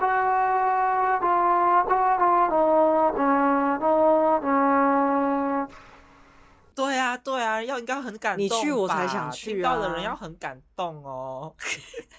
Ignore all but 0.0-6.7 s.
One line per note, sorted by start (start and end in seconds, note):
0.00 1.21 F#4
1.21 1.85 F4
1.89 2.18 F#4
2.18 2.49 F4
2.49 3.13 D#4
3.16 3.79 C#4
3.79 4.41 D#4
4.41 5.69 C#4